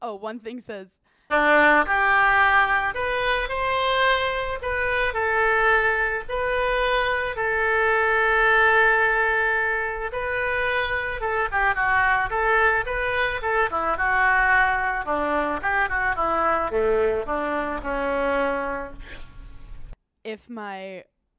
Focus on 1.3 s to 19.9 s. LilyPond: \new Staff \with { instrumentName = "oboe" } { \time 4/4 \tempo 4 = 109 d'4 g'2 b'4 | c''2 b'4 a'4~ | a'4 b'2 a'4~ | a'1 |
b'2 a'8 g'8 fis'4 | a'4 b'4 a'8 e'8 fis'4~ | fis'4 d'4 g'8 fis'8 e'4 | a4 d'4 cis'2 | }